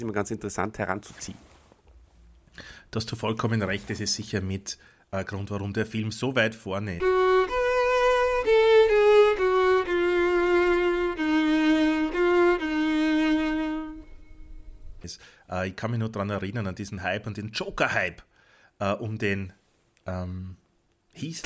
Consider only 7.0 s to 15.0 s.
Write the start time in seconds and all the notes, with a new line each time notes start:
7.00 F#4
7.49 B4
8.45 A4
8.88 G#4
9.38 F#4
9.86 F4
11.16 D#4
12.13 F4
12.59 D#4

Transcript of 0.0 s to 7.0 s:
immer ganz interessant heranzuziehen. Da hast du vollkommen recht, das ist sicher mit äh, Grund, warum der Film so weit vorne